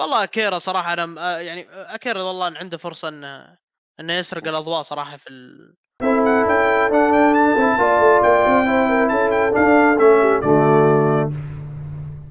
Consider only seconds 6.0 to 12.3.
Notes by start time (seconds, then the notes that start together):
6.00 C4 E4 A4 E5
6.25 F#5
6.46 C#4 G5
6.88 D4 F#5
7.12 G5
7.34 A5
7.56 C4 E4
7.77 A#3 F4 D5
7.99 A3
8.22 A#3 G5
8.45 C4
8.65 E4 C5
8.89 A#4
9.08 C#4 A4 A5
9.31 G5
9.51 D4 F5
9.98 A3 C#4 E5
10.20 G4
10.41 D3 A3 F#4 D5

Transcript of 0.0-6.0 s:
والله أكيرا صراحة أنا آه، يعني أكيرا والله عنده فرصة إنه إنه يسرق. الأضواء صراحة في ال...